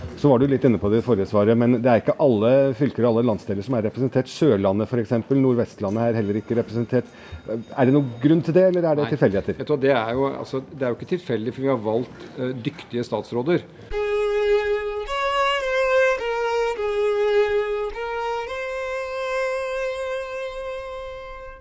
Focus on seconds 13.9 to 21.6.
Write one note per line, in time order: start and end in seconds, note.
13.91 15.06 G#4
15.06 15.60 C#5
15.60 16.18 C5
16.19 16.76 A#4
16.76 17.90 G#4
17.93 18.47 A#4
18.47 21.60 C5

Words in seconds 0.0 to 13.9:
Så var du litt inne på det i forrige svaret, men det er ikke alle fylker og alle landsdeler som er representert. Sørlandet f.eks., Nordvestlandet er heller ikke representert. Er det noen grunn til det, eller er det tilfeldigheter? Det er, jo, altså, det er jo ikke tilfeldig, for vi har valgt dyktige statsråder.